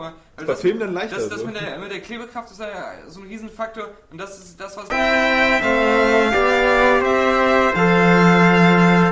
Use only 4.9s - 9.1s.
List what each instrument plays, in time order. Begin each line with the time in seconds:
4.90 cello C4, trombone E4, trumpet E5, violin G5
5.61 cello A3, trombone C4, violin F5
6.31 cello B3, trombone G4, trumpet D5
7.00 cello C4, trumpet C5, violin E5
7.74 cello F3, trombone A4, violin F5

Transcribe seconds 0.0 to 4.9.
Also Bei das, Filmen dann leichter, Das, das so. mit, der, mit der Klebekraft ist ja so ein Riesenfaktor und das ist das, was